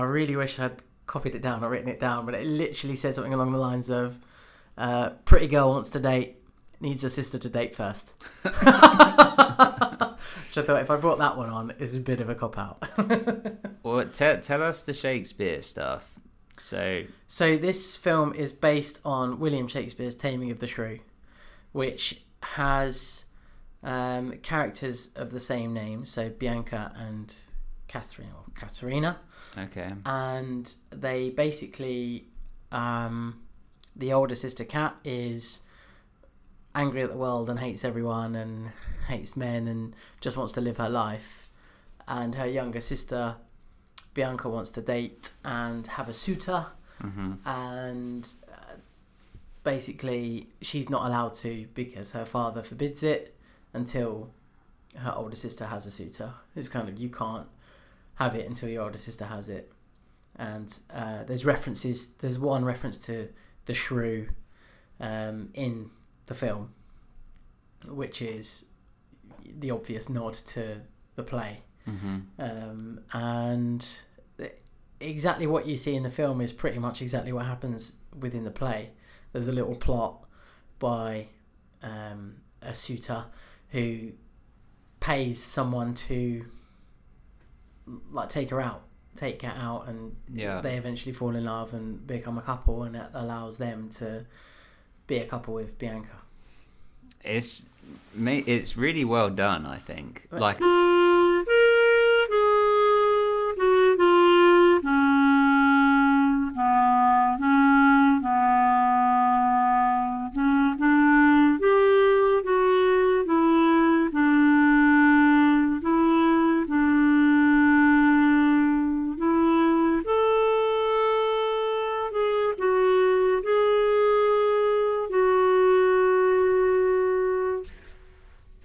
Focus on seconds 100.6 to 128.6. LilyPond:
\new Staff \with { instrumentName = "clarinet" } { \time 4/4 \tempo 4 = 71 f'4 ais'4 gis'4. fis'8 | f'4 cis'2 b4 | cis'4 b2~ b8 cis'8 | d'4 g'4 fis'4 e'4 |
d'2 e'4 d'4~ | d'2 e'4 a'4~ | a'4. gis'8 fis'4 gis'4~ | gis'4 fis'2. | }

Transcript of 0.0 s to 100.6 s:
really wish i'd copied it down or written it down but it literally said something along the lines of uh, pretty girl wants to date needs a sister to date first which i thought if i brought that one on it's a bit of a cop out Well, tell tell us the Shakespeare stuff. So so this film is based on william shakespeare's taming of the shrew which has um, characters of the same name so bianca and catherine or katerina okay. and they basically um, the older sister Kat is angry at the world and hates everyone and hates men and just wants to live her life. And her younger sister bianca wants to date and have a suitor. Hmm and basically she's not allowed to because her father forbids it until her older sister has a suitor. It's kind of you can't have it until your older sister has it. And uh, there's references there's one reference to the shrew um, in the film which is the obvious nod to the play. Hmm um, and exactly what you see in the film is pretty much exactly what happens within the play. There's a little plot by um, a suitor who pays someone to like take her out, take her out, and Yeah. they eventually fall in love and become a couple, and it allows them to be a couple with Bianca. It's it's really well done. I think. Like